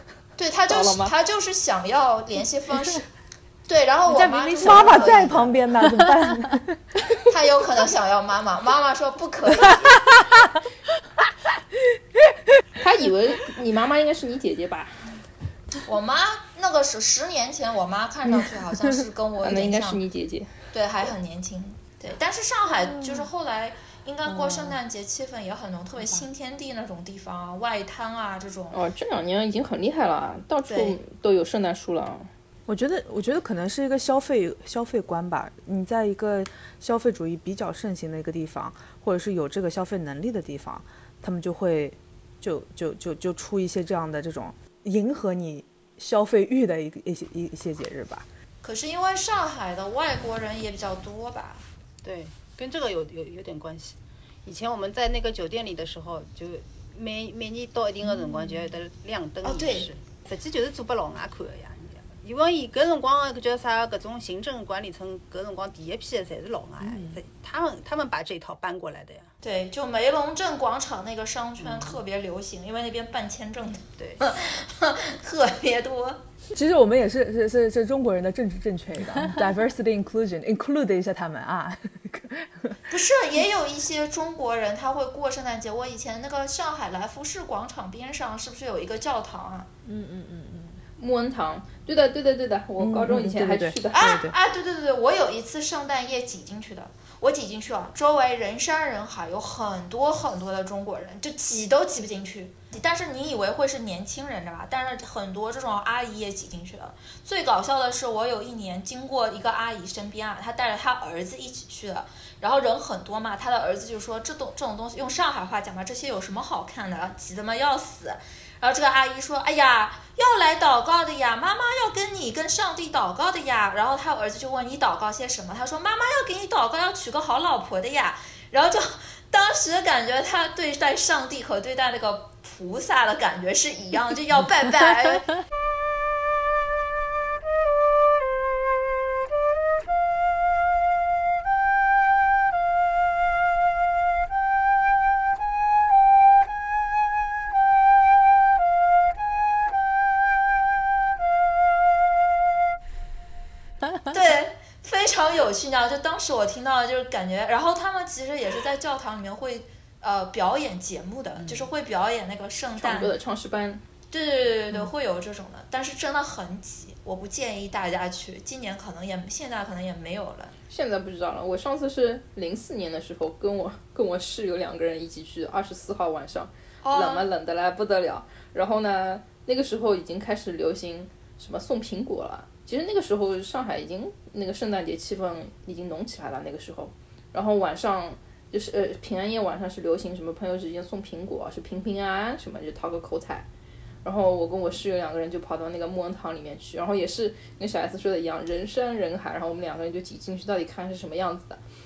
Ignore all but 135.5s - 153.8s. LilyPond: \new Staff \with { instrumentName = "flute" } { \time 4/4 \tempo 4 = 111 d''2.~ d''8 dis''8 | d''4 c''2 d''8 dis''8 | f''2. g''4~ | g''4 f''2.~ |
f''16 g''2 gis''4 g''8.~ | g''16 gis''2 g''4.~ g''16~ | g''16 f''4 gis''4 g''4.~ g''16~ | g''4 f''2. | }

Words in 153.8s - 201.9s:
对，非常有趣你知道。就当时我听到，就是感觉，然后他们其实也是在教堂里面会呃表演节目的，就是会表演那个圣诞唱歌的唱诗班，对对对对对，会有这种的，但是真的很挤，我不建议大家去。今年可能也现在可能也没有了。现在不知道了。我上次是零四年的时候，跟我 跟我室友两个人一起去，二十四号晚上，冷嘛冷的来不得了。然后呢，那个时候已经开始流行什么送苹果了。其实那个时候上海已经那个圣诞节气氛已经浓起来了。那个时候，然后晚上就是呃平安夜晚上是流行什么朋友之间送苹果，是平平安安什么就讨个口彩。然后我跟我室友两个人就跑到那个木恩堂里面去，然后也是跟小 S 说的一样，人山人海，然后我们两个人就挤进去，到底看是什么样子的。